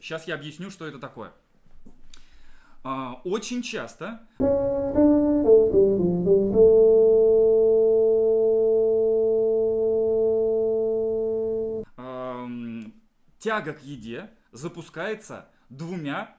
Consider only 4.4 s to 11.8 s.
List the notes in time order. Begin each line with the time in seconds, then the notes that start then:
4.40 C#4
4.94 D4
5.44 A3
5.72 G3
5.98 F3
6.25 G3
6.52 A3